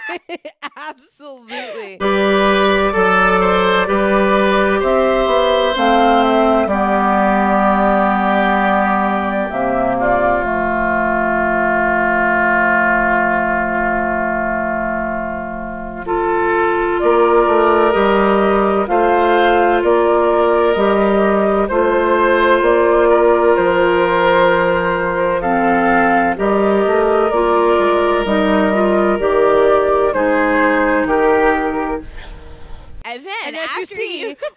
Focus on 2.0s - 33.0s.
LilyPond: <<
  \new Staff \with { instrumentName = "flute" } { \time 4/4 \tempo 4 = 64 d''2. e''4 | f''8 e''8 d''2. | e''8 d''8 c''2.~ | c''1 |
d''4 dis''4 f''4 d''4 | dis''4 c''4 d''4 c''4~ | c''4 f''4 dis''4 d''4 | dis''4 d''4 c''4 ais'4 | }
  \new Staff \with { instrumentName = "oboe" } { \time 4/4 b'4 a'8 c''8 b'4 c''4~ | c''4 g'2.~ | g'8 f'2.~ f'8~ | f'2. a'4 |
ais'2 c''4 ais'4~ | ais'4 c''4. ais'4.~ | ais'4 a'4 ais'2~ | ais'2 gis'4 g'4 | }
  \new Staff \with { instrumentName = "clarinet" } { \time 4/4 g'4 a'4 g'2 | c'4 b2. | ais4 a2.~ | a2. f'4~ |
f'4 g'4 f'2 | g'4 f'2.~ | f'4 c'4 g'4 f'4 | dis'8 f'8 g'4 dis'2 | }
  \new Staff \with { instrumentName = "bassoon" } { \time 4/4 g4 fis4 g4 c'8 b8 | a4 g2. | c4 f2.~ | f1 |
ais8 a8 g4 a4 ais4 | g4 a4 ais4 f4~ | f2 g8 a8 ais8 gis8 | g4 dis4 gis4 dis4 | }
>>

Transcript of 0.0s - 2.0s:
Absolutely.